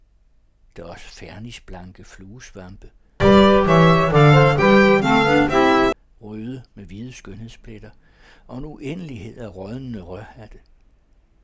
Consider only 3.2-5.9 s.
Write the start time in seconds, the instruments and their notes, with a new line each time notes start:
3.20 double bass G3, clarinet G4, saxophone B4, violin D5
3.65 double bass E3, saxophone C#5, violin E5
4.11 double bass D3, clarinet A4, saxophone D5, violin F5
4.32 saxophone C5
4.57 double bass G3, clarinet G4, saxophone B4, violin G5
5.01 double bass A3, clarinet C4, saxophone A4, violin F5
5.24 double bass B3, clarinet D4
5.47 double bass C4, clarinet E4, saxophone G4, violin E5